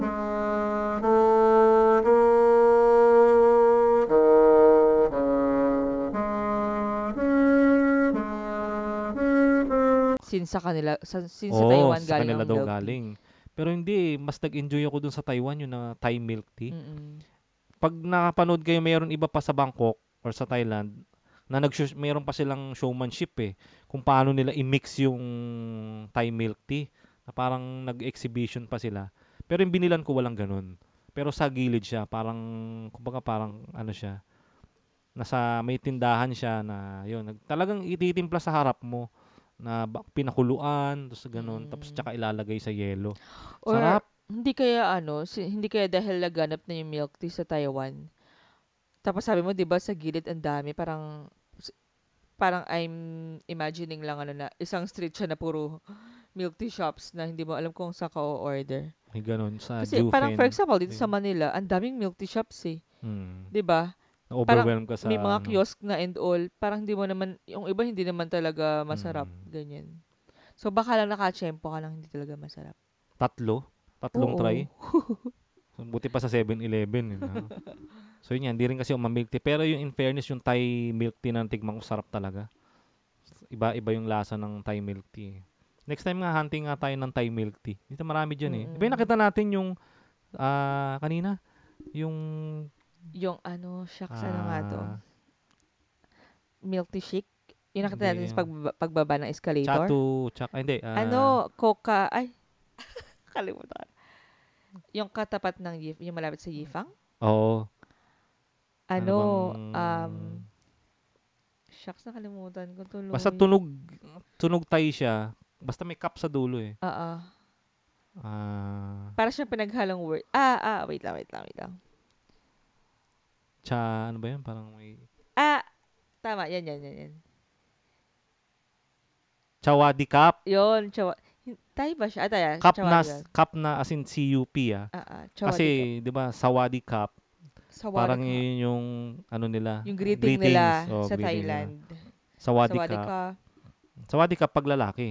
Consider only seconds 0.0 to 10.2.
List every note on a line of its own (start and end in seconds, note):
0.00 1.01 G#3
1.01 2.02 A3
2.03 4.07 A#3
4.08 5.09 D#3
5.09 6.11 C#3
6.12 7.14 G#3
7.15 8.13 C#4
8.13 9.14 G#3
9.14 9.65 C#4
9.68 10.17 C4